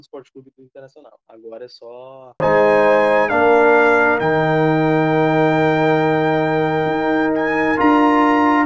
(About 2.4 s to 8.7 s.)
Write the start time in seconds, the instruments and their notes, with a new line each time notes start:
2.40 tuba G#3, trombone D#4, horn C5, trumpet G#5
3.29 tuba A#3, trombone D4, horn A#4, trumpet F5
4.19 tuba D#3, trombone D#4, trumpet G5
6.86 tuba D#4
7.34 trumpet G#5
7.76 tuba D4, trombone F4, trumpet A#5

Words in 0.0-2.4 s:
do Esporte Clube Internacional. Agora é só